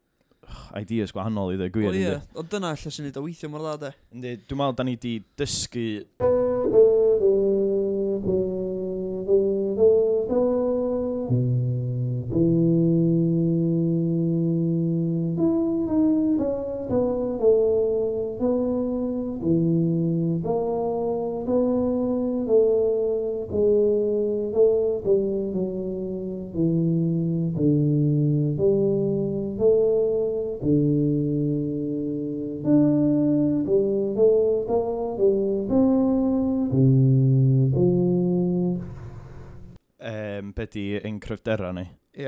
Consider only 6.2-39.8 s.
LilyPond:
\new Staff \with { instrumentName = "tuba" } { \time 4/4 \tempo 4 = 59 b8 a8 g4 fis4 g8 a8 | b4 b,4 e2~ | e4 e'8 dis'8 cis'8 b8 a4 | b4 e4 ais4 b4 |
a4 gis4 a8 g8 fis4 | e4 d4 g4 a4 | d2 d'4 g8 a8 | ais8 g8 c'4 c4 f4 | }